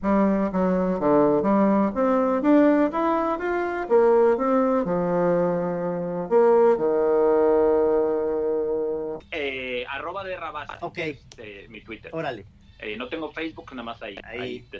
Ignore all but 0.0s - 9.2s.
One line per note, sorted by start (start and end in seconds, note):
0.02 0.50 G3
0.52 0.99 F#3
0.99 1.42 D3
1.42 1.90 G3
1.94 2.41 C4
2.41 2.90 D4
2.92 3.38 E4
3.38 3.87 F4
3.88 4.37 A#3
4.37 4.85 C4
4.85 6.29 F3
6.29 6.77 A#3
6.77 9.19 D#3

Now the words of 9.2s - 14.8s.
Eh, arroba de Rabasa. Ok. Este, mi Twitter. Órale. Eh, no tengo Facebook, nada más ahí. Ahí,